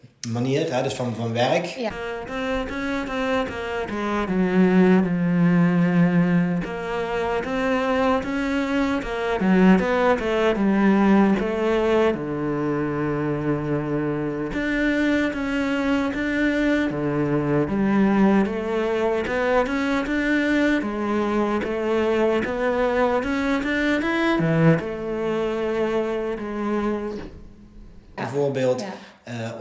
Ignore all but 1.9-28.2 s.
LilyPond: \new Staff \with { instrumentName = "cello" } { \time 4/4 \tempo 4 = 76 ais8 c'8 cis'8 c'8 ais8 gis8 fis4 | f2 ais4 c'4 | cis'4 ais8 fis8 b8 a8 g4 | a4 d2. |
d'4 cis'4 d'4 d4 | g4 a4 b8 cis'8 d'4 | gis4 a4 b4 cis'8 d'8 | e'8 e8 a2 gis4 | }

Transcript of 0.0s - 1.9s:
manier, hè, dus van, van werk ja.